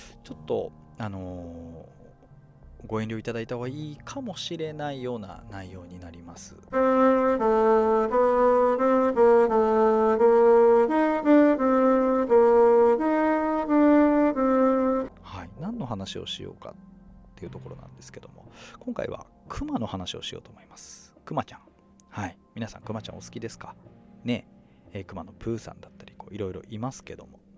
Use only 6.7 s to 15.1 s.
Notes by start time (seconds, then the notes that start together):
6.72 C4
7.38 A3
8.10 B3
8.77 C4
9.15 A#3
9.48 A3
10.18 A#3
10.88 D#4
11.23 D4
11.57 C4
12.28 A#3
12.97 D#4
13.67 D4
14.34 C4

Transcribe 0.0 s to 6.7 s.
ちょっとあのーご遠慮いただいた方がいいかもしれないような内容になります。